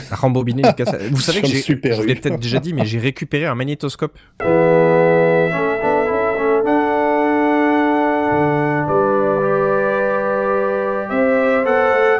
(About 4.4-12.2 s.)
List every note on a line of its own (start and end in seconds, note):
4.40 5.54 E3
4.40 5.50 B3
4.40 5.51 G#4
4.40 6.62 E5
5.50 5.82 A3
5.50 5.78 C#4
5.50 8.86 A4
5.81 6.10 B3
5.81 6.05 D4
6.05 6.37 C#4
6.05 6.33 E4
6.37 6.63 A3
6.37 6.63 C#4
6.63 9.41 D4
6.63 8.30 D4
6.63 8.87 F#5
8.31 8.87 D3
8.86 11.10 G3
8.86 11.08 B4
8.86 11.09 D5
9.41 11.63 G4
11.09 11.65 C4
11.09 12.20 C5
11.09 11.65 E5
11.64 11.91 B3
11.64 12.19 A4
11.64 12.20 F#5
11.91 12.19 A3